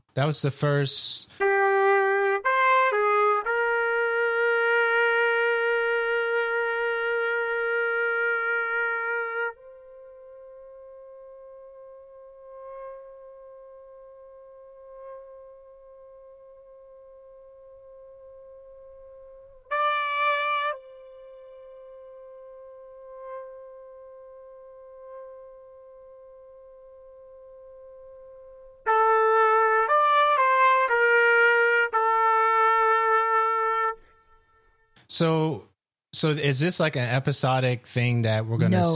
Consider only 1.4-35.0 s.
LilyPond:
\new Staff \with { instrumentName = "trumpet" } { \time 4/4 \tempo 4 = 59 g'4 c''8 gis'8 ais'2~ | ais'1 | c''1~ | c''1~ |
c''2 d''4 c''4~ | c''1~ | c''2. a'4 | d''8 c''8 ais'4 a'2 | }